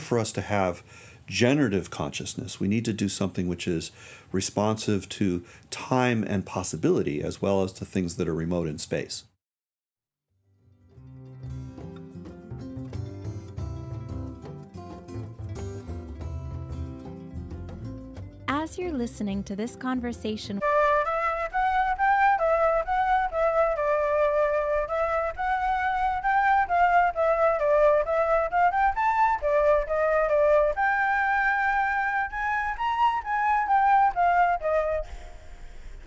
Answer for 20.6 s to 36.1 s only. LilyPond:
\new Staff \with { instrumentName = "flute" } { \time 4/4 \tempo 4 = 133 d''4 e''4 fis''4 g''4 | e''4 fis''4 e''4 d''4~ | d''4. e''4 fis''4.~ | fis''8 g''4 f''4 e''4 d''8~ |
d''8 e''4 f''8 g''8 a''4 d''8~ | d''8 dis''4 d''4 g''4.~ | g''2 gis''4 ais''4 | gis''4 g''4 f''4 dis''4 | }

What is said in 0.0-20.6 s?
for us to have generative consciousness, we need to do something which is responsive to time and possibility as well as to things that are remote in space. As you're listening to this conversation